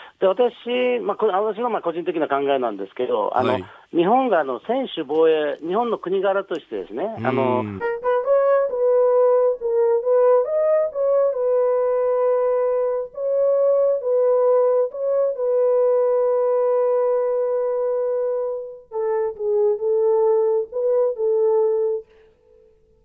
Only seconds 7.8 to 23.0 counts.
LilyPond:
\new Staff \with { instrumentName = "horn" } { \time 4/4 \tempo 4 = 135 ais'8 b'8 cis''4 b'2 | ais'4 b'4 dis''4 cis''4 | b'1 | cis''2 b'2 |
cis''4 b'2.~ | b'1~ | b'4 a'4 gis'4 a'4~ | a'4 b'4 a'2 | }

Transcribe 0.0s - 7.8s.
で私、まあ、私のまあ個人的な考えなんですけど、あの、はい、日本があの専守防衛、日本の国柄としてですね、あの